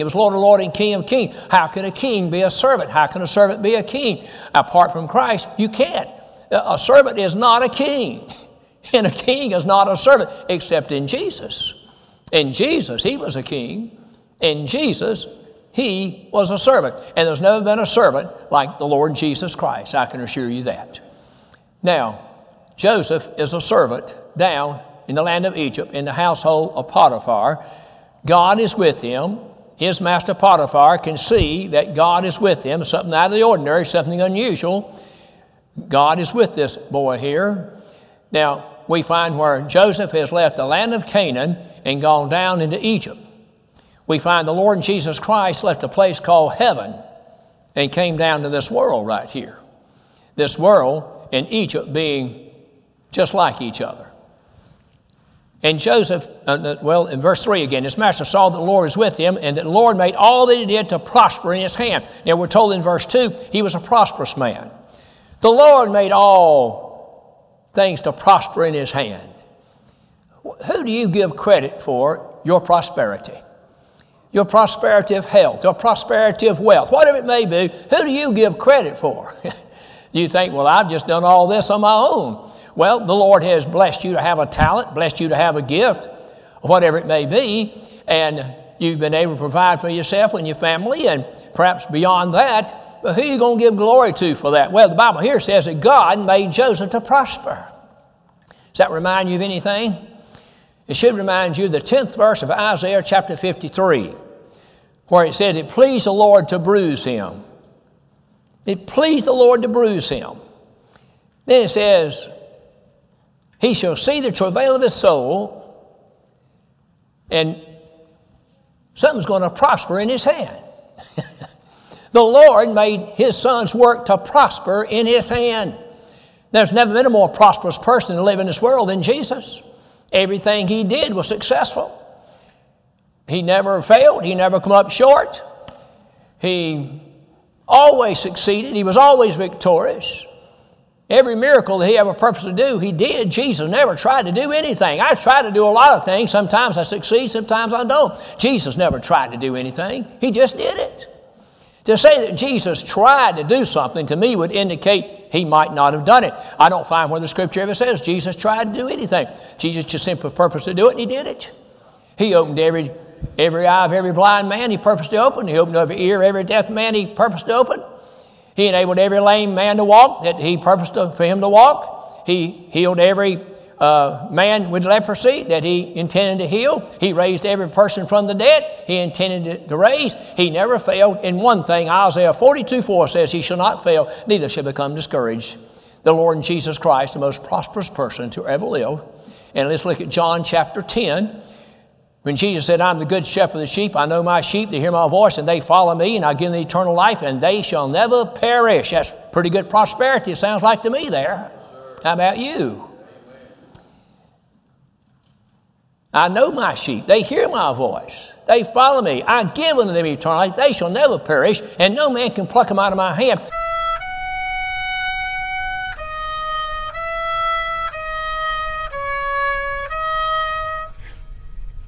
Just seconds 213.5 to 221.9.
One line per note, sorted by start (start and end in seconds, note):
213.50 213.99 E5
213.99 215.96 F#5
215.97 216.92 D#5
216.92 217.91 E5
217.91 218.90 D#5
218.91 219.89 C#5
219.89 220.87 D#5